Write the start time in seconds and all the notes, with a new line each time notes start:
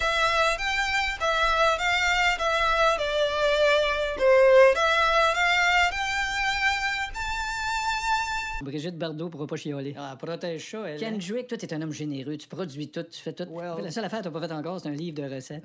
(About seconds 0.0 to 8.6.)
0.00 E5
0.58 G5
1.20 E5
1.78 F5
2.38 E5
2.97 D5
4.18 C5
4.75 E5
5.34 F5
5.91 G5
7.14 A5